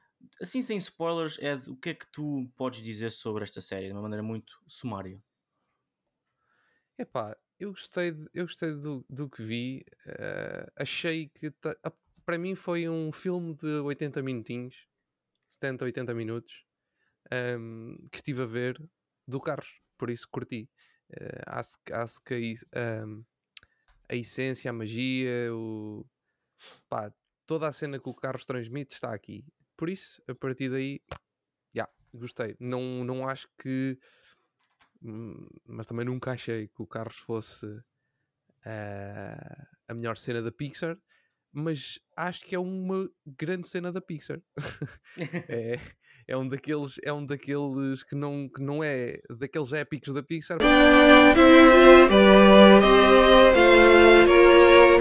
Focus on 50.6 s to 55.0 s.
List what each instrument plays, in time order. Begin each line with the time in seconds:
50.60 cello B3, viola D4, violin D5 G5
51.35 cello C4, viola E4, violin C5 E5
51.72 viola F4
52.07 cello G3, viola G4, violin B4 D5
52.80 cello C4, violin C5 D#5
53.53 cello A3, viola F4, violin F5
54.25 cello A#3, violin A#4 C#5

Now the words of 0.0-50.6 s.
Assim, sem spoilers, Ed, o que é que tu podes dizer sobre esta série de uma maneira muito sumária? Epá, eu gostei, de, eu gostei do, do que vi. Uh, achei que ta, para mim foi um filme de 80 minutinhos, 70, 80 minutos, um, ehm, que estive a ver do Carros, por isso curti. Uh, acho, acho que a, a essência, a magia, o, pá, toda a cena que o Carros transmite está aqui. Por isso, a partir daí, já, yeah, gostei. Não, não acho que Hum, mas também nunca achei que o Carros fosse uh, a melhor cena da Pixar, mas acho que é uma grande cena da Pixar. é, é, um daqueles, é um daqueles que não, que não é daqueles épicos da Pixar,